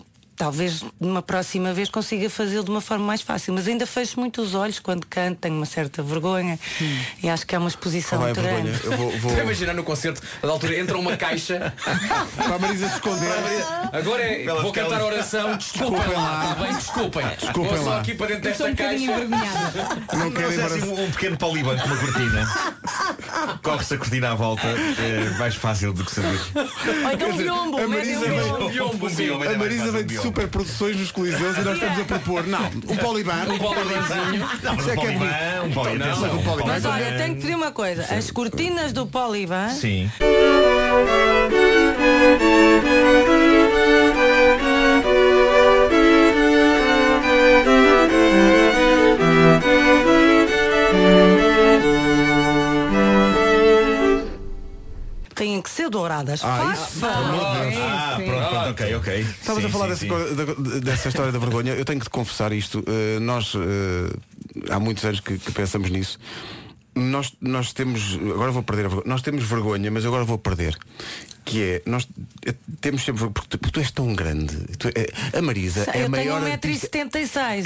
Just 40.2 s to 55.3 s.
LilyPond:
<<
  \new Staff \with { instrumentName = "violin" } { \time 4/4 \tempo 4 = 137 d''2 e''4 fis''4 | gis''4 a''4 gis''8 fis''8 e''4 | fis''4 g''4 fis''4 d''4~ | d''4 e''4 fis''2 |
g''4 e''4 fis''2~ | fis''8 e''4 fis''4 e''4 fis''8 | e''8 d''4 e''4 fis''4.~ | fis''4 e''2. | }
  \new Staff \with { instrumentName = "violin" } { \time 4/4 a'4 b'4 cis''8 b'8 a'4 | b'4 cis''4 b'4. a'8~ | a'4 b'4 cis''4 b'4~ | b'4 a'2. |
b'4 g'4 c''4. b'8 | a'8 g'4 b'4. a'4~ | a'1~ | a'4 b'4 a'4. g'8 | }
  \new Staff \with { instrumentName = "viola" } { \time 4/4 fis'4. g'4. fis'8 e'8 | d'4 e'4 d'4 e'4 | d'2 cis'4 fis'4 | g'4 e'4 d'2~ |
d'4 c'8 d'16 e'4.~ e'16 dis'8~ | dis'8 b4 d'4 e'4 d'8~ | d'2 cis'8 d'4.~ | d'2. cis'4 | }
  \new Staff \with { instrumentName = "cello" } { \time 4/4 d'8 cis'8 b4 a4 d'8 cis'8 | b4 a4 b4 cis'4 | d'4 b4 ais4 b4~ | b4 cis'4 d'4 c'4 |
b4 c'8 b8 a8 g8 a8 b8~ | b8 e4 b4 cis'4 d'8~ | d'8 fis4 a4 d4.~ | d4 g4 a2 | }
>>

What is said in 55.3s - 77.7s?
têm que ser douradas. Ah, Faz isso- favor. Ah, pronto, pronto, ok, ok. Estavas Sim, a falar sim, dessa, sim. coisa- da- dessa história da vergonha. Eu tenho que te confessar isto. Uh, nós, uh, há muitos anos que, que pensamos nisso. Nós, nós temos, agora vou perder. Nós temos vergonha, mas agora vou perder. Que é, nós eh, temos sempre porque tu, porque tu és tão grande. Tu- eh, a Marisa é a eu tenho maior artista, 1,76m.